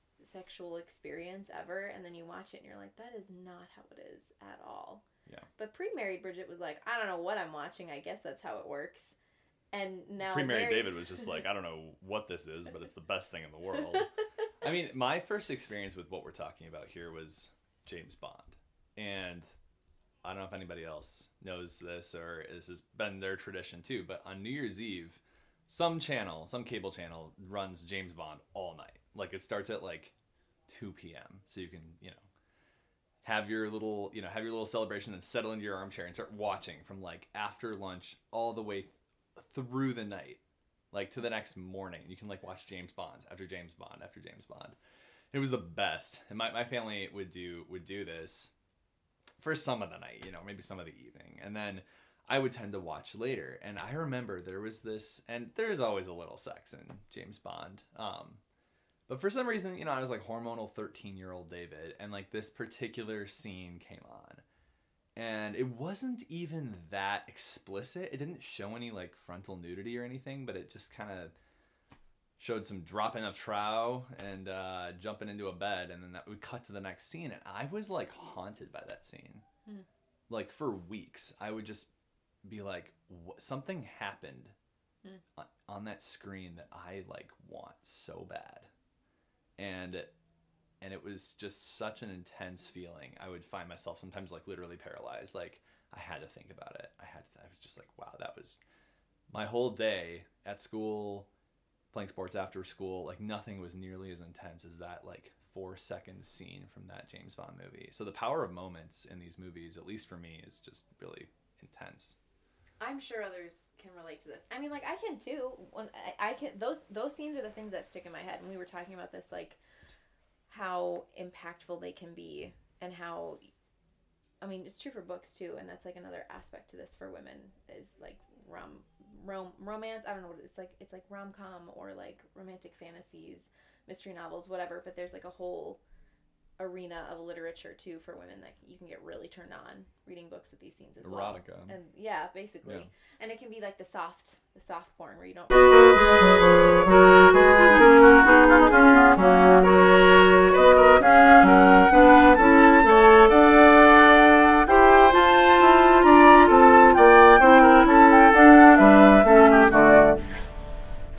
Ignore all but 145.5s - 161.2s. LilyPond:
<<
  \new Staff \with { instrumentName = "flute" } { \time 4/4 \tempo 4 = 131 dis''2 cis''2 | b'4 ais'4 gis'2 | fis'4 cis''2 dis''4 | f''4 fis''2 a''4~ |
a''4 fis''2. | g''4 a''2 ais''4 | a''4 g''2 a''8 g''8 | fis''4 e''2 d''4 | }
  \new Staff \with { instrumentName = "oboe" } { \time 4/4 b'2. ais'4 | gis'4. fis'4 f'16 dis'16 f'4 | cis'4 ais'2 b'8 ais'8 | gis'4 ais'4 b'4 a'4 |
cis''4 d''2. | c''2. d''4 | a'4 d''4 c''8 ais'8 a'4~ | a'4 b'4 a'8 g'8 fis'4 | }
  \new Staff \with { instrumentName = "clarinet" } { \time 4/4 fis'4 gis'2 fis'4~ | fis'8 f'16 dis'16 cis'4 dis'4 cis'8 b8 | ais4 fis'2. | cis'2 d'4 e'4 |
a'1 | g'4 f'2.~ | f'2 e'2 | d'2 cis'4 a4 | }
  \new Staff \with { instrumentName = "bassoon" } { \time 4/4 b8 ais8 gis8 fis8 f4 fis4 | gis4 ais4 b4 cis'4 | fis2. b4 | cis'4 fis4 b4 cis'4 |
a4 d'2. | e'4 f'4 e'4 d'4 | c'4 ais4 c'4 cis'4 | d'4 g4 a4 d4 | }
>>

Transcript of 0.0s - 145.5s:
sexual experience ever. And then you watch it and you're like, that is not how it is at all. Yeah. But pre-married Bridget was like, I don't know what I'm watching. I guess that's how it works. And now pre-married Mary- david was just like i don't know what this is but it's the best thing in the world i mean my first experience with what we're talking about here was james bond and i don't know if anybody else knows this or this has been their tradition too but on new year's eve some channel some cable channel runs james bond all night like it starts at like 2 p.m so you can you know have your little you know have your little celebration and settle into your armchair and start watching from like after lunch all the way th- through the night like to the next morning. You can like watch james bond after james bond after james bond. It was the best. And my, my family would do would do this for some of the night you know maybe some of the evening. And then i would tend to watch later. And i remember there was this and there's always a little sex in james bond. Um but for some reason, you know, I was like hormonal 13 year old David, and like this particular scene came on. And it wasn't even that explicit. It didn't show any like frontal nudity or anything, but it just kind of showed some dropping of trow and uh, jumping into a bed. And then that we cut to the next scene. And I was like haunted by that scene. Like for weeks, I would just be like, something happened on, on that screen that I like want so bad and and it was just such an intense feeling. I would find myself sometimes like literally paralyzed. Like i had to think about it. I had to i was just like wow that was my whole day at school playing sports after school. Like nothing was nearly as intense as that like four second scene from that james bond movie. So the power of moments in these movies at least for me is just really intense. I'm sure others can relate to this. I mean, like I can too. When I, I can, those those scenes are the things that stick in my head. And we were talking about this, like how impactful they can be, and how, I mean, it's true for books too. And that's like another aspect to this for women is like rom rom romance. I don't know what it's like. It's like rom com or like romantic fantasies, mystery novels, whatever. But there's like a whole arena of literature too for women that you can get really turned on reading books with these scenes as well. Erotica. And yeah, basically. Yeah. And it can be like the soft the soft porn where you don't